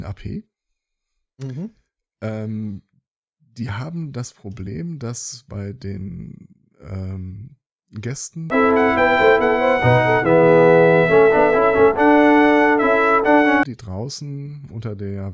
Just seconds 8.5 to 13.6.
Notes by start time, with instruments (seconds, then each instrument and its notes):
8.50 tuba C4, trombone E4, horn A4, trumpet E5
8.75 trumpet F#5
8.95 tuba B3, horn B4, trumpet G5
9.16 tuba A3, horn C5
9.39 tuba B3, horn A4, trumpet F#5
9.59 horn C5
9.82 tuba B2, trombone D#4, horn B4
10.05 horn A4
10.22 tuba E3, trombone B3, horn G#4, trumpet E5
11.08 tuba A3, trombone C#4, horn A4
11.31 tuba B3, trombone D4
11.53 tuba C#4, trombone E4
11.73 tuba A3, trombone C#4
11.95 trombone D4, tuba D4, trumpet F#5
12.78 tuba C#4, trombone E4, trumpet E5
13.24 trombone D4, tuba D4, trumpet F#5
13.45 trombone C#4